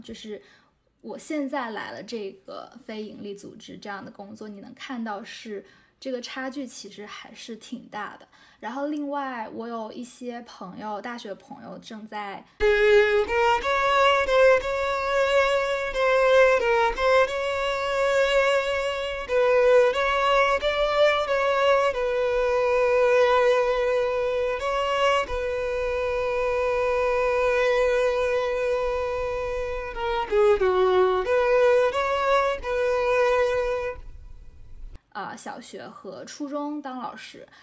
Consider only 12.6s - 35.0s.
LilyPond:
\new Staff \with { instrumentName = "violin" } { \time 4/4 \tempo 4 = 90 gis'4 ais'8 cis''4 c''8 cis''4~ | cis''4 c''4 ais'8 c''8 cis''4~ | cis''2 b'4 cis''4 | d''4 cis''4 b'2~ |
b'2 cis''4 b'4~ | b'1~ | b'2 ais'8 gis'8 fis'4 | b'4 cis''4 b'2 | }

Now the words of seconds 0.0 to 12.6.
就是我现在来了这个非营利组织这样的工作，你能看到是这个差距其实还是挺大的。然后另外，我有一些朋友，大学朋友正在